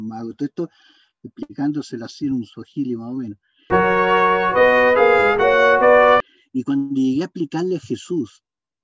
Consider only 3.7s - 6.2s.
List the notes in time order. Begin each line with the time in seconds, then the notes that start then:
3.70 F#3 F#4 A#4 C#5
4.51 B3 B4 D#5
4.95 A#3 G#4 F5
5.19 G#3
5.38 A#3 F#4 C#5 F#5
5.79 B3 B4 D5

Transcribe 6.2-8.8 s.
Y cuando llegué a explicarle a Jesús,